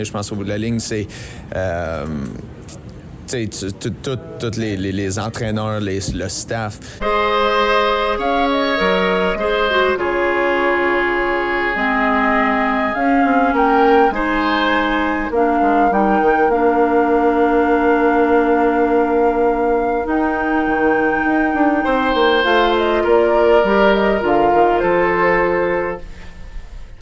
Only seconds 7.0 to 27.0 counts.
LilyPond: <<
  \new Staff \with { instrumentName = "flute" } { \time 4/4 \tempo 4 = 101 dis''2 f''8 dis''4.~ | dis''4 cis''2. | dis''2 f''4 g''4 | gis''2 f''4 g''4 |
f''1~ | f''2 g''2~ | g''2 f''8 dis''8 d''4~ | d''8 dis''8 f''4 c''2 | }
  \new Staff \with { instrumentName = "oboe" } { \time 4/4 c''2 cis''2 | c''4 gis'2.~ | gis'2. ais'4 | c''2 ais'2~ |
ais'1~ | ais'1~ | ais'4 c''2 ais'4~ | ais'2 a'2 | }
  \new Staff \with { instrumentName = "clarinet" } { \time 4/4 gis'2. ais'4 | gis'8 fis'8 f'2. | c'2 cis'2 | dis'2 d'4 dis'4 |
d'1~ | d'2 dis'2~ | dis'2 f'2 | g'4 f'2. | }
  \new Staff \with { instrumentName = "bassoon" } { \time 4/4 gis2 cis'4 fis4 | gis4 cis2. | gis2 cis'8 c'8 ais4 | gis2 ais8 gis8 g8 dis8 |
ais1~ | ais2 dis'4 dis4 | dis'8 d'8 c'8 ais8 a4 ais4 | g4 d8 dis8 f2 | }
>>